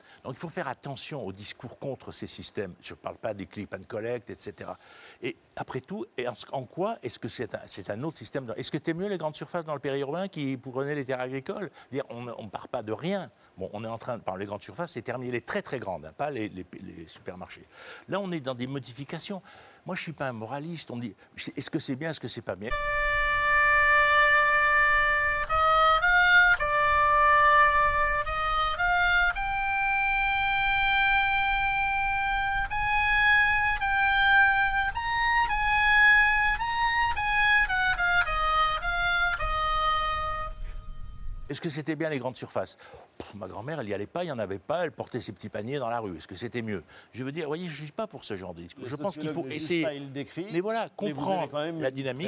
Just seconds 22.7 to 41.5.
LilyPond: \new Staff \with { instrumentName = "oboe" } { \time 4/4 \tempo 4 = 108 d''1~ | d''4 dis''4 f''4 d''4~ | d''2 dis''4 f''4 | g''1~ |
g''2 gis''2 | g''2 ais''4 gis''4~ | gis''4 ais''4 gis''4 fis''8 f''8 | dis''4 f''4 dis''2 | }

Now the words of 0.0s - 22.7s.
Donc il faut faire attention au discours contre ces systèmes. Je ne parle pas des clip and collect, etc. Et après tout, en, quoi est-ce que c'est un, autre système Est-ce que c'est mieux les grandes surfaces dans le périurbain qui prenaient les terres agricoles? On ne part pas de rien. Bon, on est en train de parler grandes surfaces, c'est terminé les très très grandes, hein, pas les, les- les supermarchés. Là, on est dans des modifications. Moi, je ne suis pas un moraliste. On me dit, est-ce que c'est bien, est-ce que c'est pas bien?